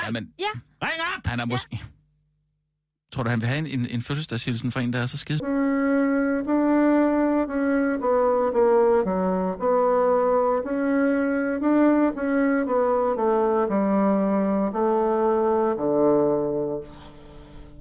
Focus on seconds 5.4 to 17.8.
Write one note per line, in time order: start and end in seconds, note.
5.40 6.43 C#4
6.45 7.47 D4
7.47 7.99 C#4
8.00 8.52 B3
8.52 9.04 A#3
9.04 9.56 F#3
9.59 10.62 B3
10.63 11.60 C#4
11.60 12.12 D4
12.15 12.66 C#4
12.66 13.15 B3
13.15 13.67 A3
13.68 14.72 G3
14.72 15.75 A3
15.76 16.80 D3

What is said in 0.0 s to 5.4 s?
Ja, men Ja, Ring op! han er måske... Tror du, han vil have en, en, en fødselsdagshilsen fra en, der er så skide